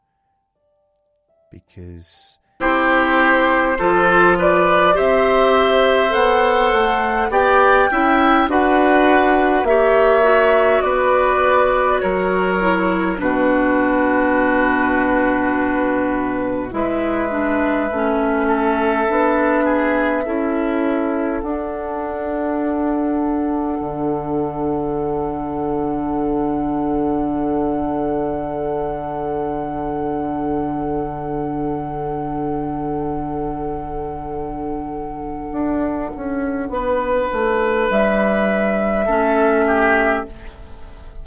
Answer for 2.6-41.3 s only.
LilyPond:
<<
  \new Staff \with { instrumentName = "flute" } { \time 4/4 \tempo 4 = 51 c''4. d''8 e''4 fis''4 | g''4 fis''4 e''4 d''4 | cis''4 b'2. | e''1 |
fis''1~ | fis''1~ | fis''1~ | fis''2 e''2 | }
  \new Staff \with { instrumentName = "oboe" } { \time 4/4 g'4 a'8 b'8 c''2 | d''8 e''8 b'4 cis''4 b'4 | ais'4 fis'2. | b'4. a'4 gis'8 a'4~ |
a'1~ | a'1~ | a'1~ | a'4 b'2 a'8 g'8 | }
  \new Staff \with { instrumentName = "clarinet" } { \time 4/4 e'4 f'4 g'4 a'4 | g'8 e'8 fis'4 g'8 fis'4.~ | fis'8 e'8 d'2. | e'8 d'8 cis'4 d'4 e'4 |
d'1~ | d'1~ | d'1~ | d'2. cis'4 | }
  \new Staff \with { instrumentName = "bassoon" } { \time 4/4 c'4 f4 c'4 b8 a8 | b8 cis'8 d'4 ais4 b4 | fis4 b,2. | gis4 a4 b4 cis'4 |
d'2 d2~ | d1~ | d1 | d'8 cis'8 b8 a8 g4 a4 | }
>>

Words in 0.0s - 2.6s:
Because